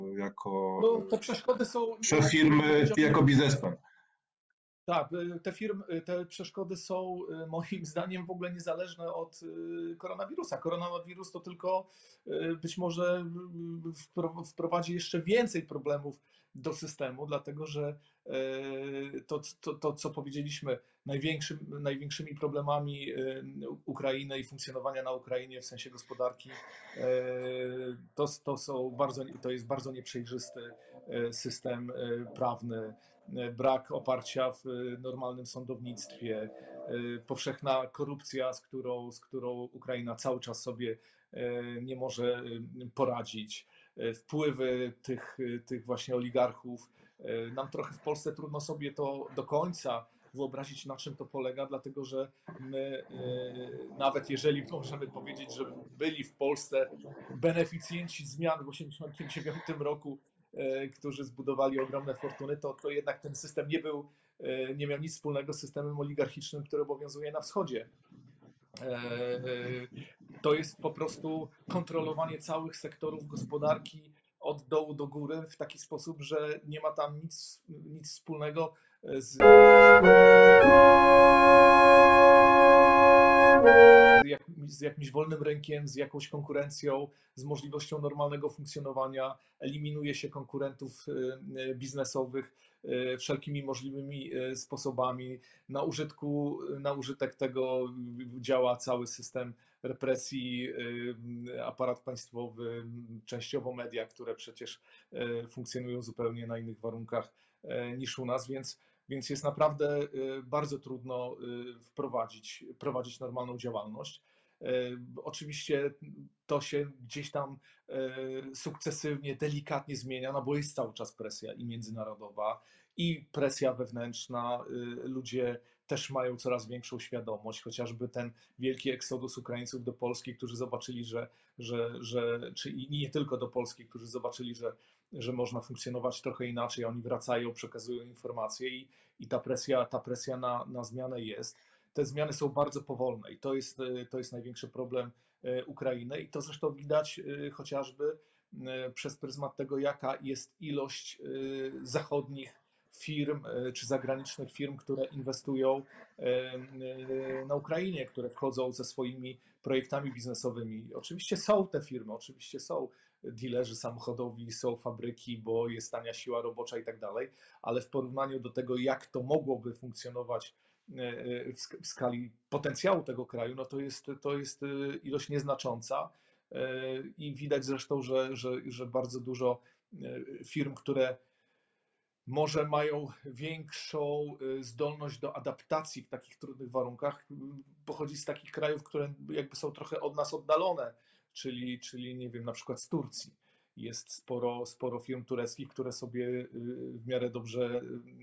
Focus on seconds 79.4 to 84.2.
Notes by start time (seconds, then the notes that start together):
79.40 G#3 G#4 B4 F5
80.00 F#3 A#4 C#5 F#5
80.60 C#4 F4 G#5
83.61 A#3 A#4 G5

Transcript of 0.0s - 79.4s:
e, jako no, te przeszkody są szef firmy, jako biznesmen? Tak, y, te, firmy, y, te przeszkody są moim zdaniem w ogóle niezależne od koronawirusa. Koronawirus to tylko być może wprowadzi jeszcze więcej problemów do systemu, dlatego że to, to, to co powiedzieliśmy, największym, największymi problemami Ukrainy i funkcjonowania na Ukrainie w sensie gospodarki, to, to, są bardzo, to jest bardzo nieprzejrzysty system prawny, brak oparcia w normalnym sądownictwie, powszechna korupcja, z którą, z którą Ukraina cały czas sobie nie może poradzić, wpływy tych, tych właśnie oligarchów. Nam trochę w Polsce trudno sobie to do końca wyobrazić, na czym to polega, dlatego że my, nawet jeżeli możemy powiedzieć, że byli w Polsce beneficjenci zmian w 1989 roku, E, którzy zbudowali ogromne fortuny, to, to jednak ten system nie był, e, nie miał nic wspólnego z systemem oligarchicznym, który obowiązuje na wschodzie. E, to jest po prostu kontrolowanie całych sektorów gospodarki od dołu do góry w taki sposób, że nie ma tam nic, nic wspólnego z,